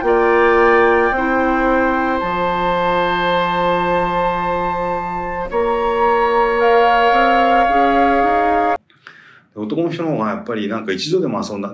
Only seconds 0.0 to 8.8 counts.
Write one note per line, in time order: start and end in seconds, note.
0.00 1.11 A#3
0.00 1.12 F4
0.00 2.18 G5
0.06 1.15 D5
1.11 2.20 C4
1.11 5.50 C5
1.17 2.23 E4
2.19 5.49 F3
2.19 6.57 F4
2.19 5.46 A5
5.50 7.11 A#3
5.50 8.76 C#5
5.50 6.60 A#5
6.57 7.67 A#4
6.57 8.76 F5
7.11 7.66 C4
7.68 8.22 C#4
7.68 8.76 G#4
8.22 8.76 D#4